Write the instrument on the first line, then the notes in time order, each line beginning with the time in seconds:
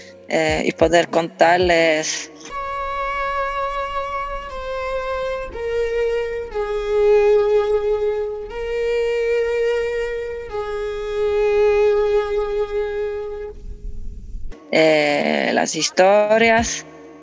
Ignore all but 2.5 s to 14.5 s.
viola
2.50 C#5
4.49 C5
5.52 A#4
6.50 G#4
8.49 A#4
10.49 G#4